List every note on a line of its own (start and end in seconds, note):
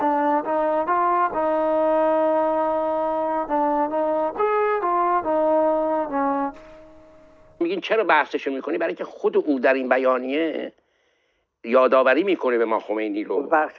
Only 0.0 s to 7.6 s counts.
0.00 0.44 D4
0.45 0.86 D#4
0.86 1.30 F4
1.33 3.48 D#4
3.48 3.89 D4
3.89 4.33 D#4
4.38 4.81 G#4
4.81 5.23 F4
5.23 6.09 D#4
6.09 6.53 C#4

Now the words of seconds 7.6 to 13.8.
میگین چرا بحثش می‌کنی؟ برای که خود او در این بیانیه یادآوری می‌کنه به ما خمینی رو. بخش